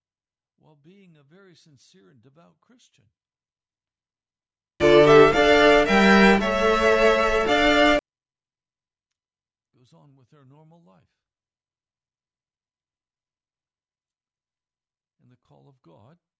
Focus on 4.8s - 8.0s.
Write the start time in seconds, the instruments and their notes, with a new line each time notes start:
4.80 cello D3, viola F4, violin A4 D5
5.04 viola G4, violin E5
5.32 cello D4, viola A4, violin D5 F5
5.85 cello G3, viola A#4, violin E5 G5
6.39 cello A3, viola A4, violin C#5 E5
7.46 cello D4, violin D5 F5